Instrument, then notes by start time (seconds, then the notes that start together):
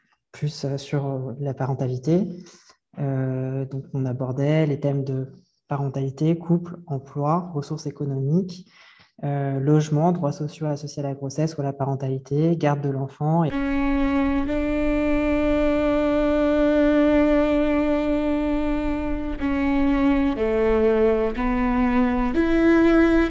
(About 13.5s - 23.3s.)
viola
13.50 C#4
14.47 D4
19.39 C#4
20.36 A3
21.36 B3
22.34 E4